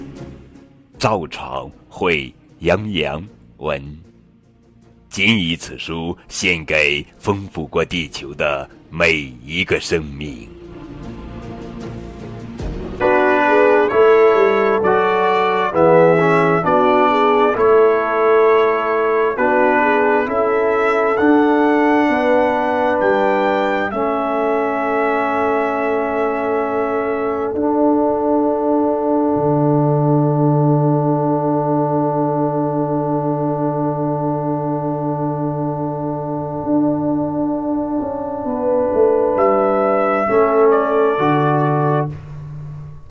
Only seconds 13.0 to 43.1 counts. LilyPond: <<
  \new Staff \with { instrumentName = "trumpet" } { \time 4/4 \tempo 4 = 66 b'4 cis''4 d''4 e''4 | d''4 cis''2 b'4 | e''4 fis''2 g''4 | e''1 |
fis''1~ | fis''1~ | fis''1~ | fis''4 e''4. d''4. | }
  \new Staff \with { instrumentName = "horn" } { \time 4/4 fis'8 gis'8 a'2 gis'4 | fis'8 gis'8 a'2 fis'8 gis'8 | a'2 b'2 | a'1~ |
a'1~ | a'1~ | a'1 | b'2 a'2 | }
  \new Staff \with { instrumentName = "trombone" } { \time 4/4 d'4 e'4 fis'4 b8 cis'8 | d'4 e'2 d'4 | e'4 d'2. | cis'1 |
d'1~ | d'1~ | d'1~ | d'2 cis'4 fis'4 | }
  \new Staff \with { instrumentName = "tuba" } { \time 4/4 b4 a8 g8 fis4 e4 | b4 a2 b4 | cis'4 d'4 b4 g4 | a1 |
d'2 d2~ | d1~ | d2 d'4. cis'8 | b8 a8 g4 a4 d4 | }
>>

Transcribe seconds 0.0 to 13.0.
赵闯会杨洋文，谨以此书献给丰富过地球的每一个生命。